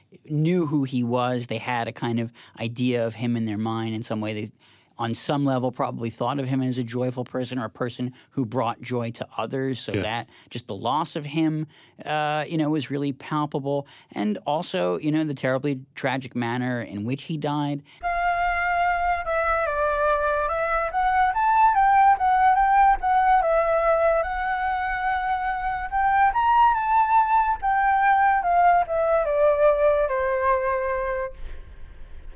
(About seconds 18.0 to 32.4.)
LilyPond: \new Staff \with { instrumentName = "flute" } { \time 4/4 \tempo 4 = 144 f''2. e''4 | d''2 e''4 fis''4 | a''4 g''4 fis''4 g''4 | fis''4 e''2 fis''4~ |
fis''2. g''4 | ais''4 a''2 g''4~ | g''4 f''4 e''4 d''4~ | d''4 c''2. | }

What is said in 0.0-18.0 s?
knew who he was. They had a kind of idea of him in their mind. In some way they on some level probably thought of him as a joyful person or a person who brought joy to others. So yeah. that just the loss of him, uh, you know, was really palpable. And also, you know, the terribly tragic manner in which he died.